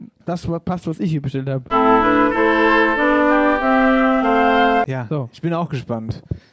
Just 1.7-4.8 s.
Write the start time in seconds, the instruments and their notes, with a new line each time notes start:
1.70 bassoon A2, clarinet C4, oboe E4, flute A4
2.01 clarinet D4, flute B4
2.30 bassoon A3, clarinet E4, oboe A4, flute C5
2.95 bassoon B3, clarinet D4, flute D5
3.29 oboe G4
3.60 bassoon C4, clarinet C4, flute E5
4.21 bassoon A3, oboe C5, flute F5